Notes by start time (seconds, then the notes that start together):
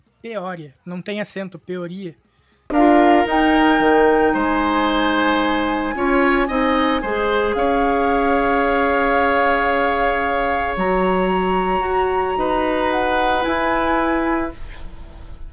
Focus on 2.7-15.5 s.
2.70 D4 A#4 F5
2.77 F4
3.26 D#4 G5
3.79 D#3
4.33 G#3 C5 G#5
5.94 C#4 F4 C#5
6.47 C4 D#4 D#5
7.01 G#3 G#4 C5
7.53 C#4 C#5 F5
10.76 F#3 F#4 A#5
11.80 F#4
12.37 D#4 B4
12.91 F#5
13.42 E4 G#5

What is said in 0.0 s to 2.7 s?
Peoria. Não tem acento, Peoria.